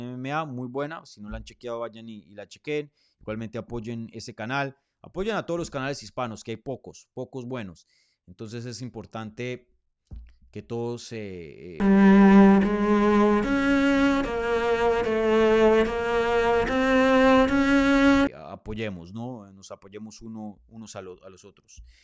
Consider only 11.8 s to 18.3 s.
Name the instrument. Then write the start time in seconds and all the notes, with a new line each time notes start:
cello
11.80 G3
12.63 G#3
13.43 C#4
14.24 A#3
15.04 A3
15.85 A#3
16.68 C4
17.48 C#4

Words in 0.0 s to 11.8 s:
MMA, muy buena. Si no la han chequeado, vayan y, y la chequen. Igualmente apoyen ese canal. Apoyen a todos los canales hispanos, que hay pocos, pocos buenos. Entonces es importante que todos eh,